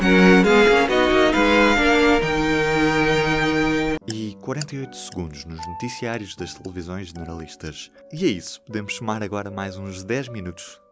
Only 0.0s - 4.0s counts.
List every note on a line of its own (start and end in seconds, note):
0.00 0.43 F#3
0.00 0.45 C#4
0.00 0.43 A#4
0.00 0.43 F#5
0.43 0.66 G#3
0.43 0.68 B3
0.43 0.87 G#4
0.43 0.88 F5
0.68 0.88 A#3
0.68 0.90 C#4
0.88 1.10 B3
0.88 1.75 D#4
0.88 1.32 F#4
0.88 1.32 D#5
1.10 1.33 A#3
1.32 1.76 G#3
1.32 1.76 B4
1.32 2.21 F5
1.75 2.21 A#3
1.75 2.19 D4
1.75 3.97 A#4
2.20 3.97 D#3
2.20 3.96 D#4
2.20 3.97 G5